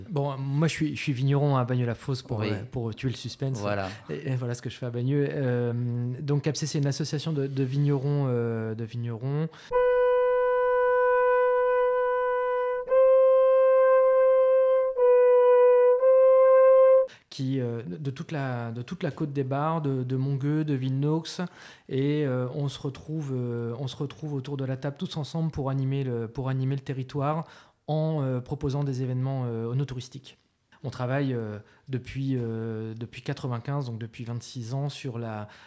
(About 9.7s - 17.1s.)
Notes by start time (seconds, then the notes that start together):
9.70 B4
12.87 C5
14.96 B4
15.99 C5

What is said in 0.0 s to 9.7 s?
Bon, moi, je suis, je suis vigneron à Bagneux-la-Fosse pour, euh, pour tuer le suspense. Voilà. Et, voilà ce que je fais à Bagneux. Euh, donc, Capsé, c'est une association de, vignerons, euh, de vignerons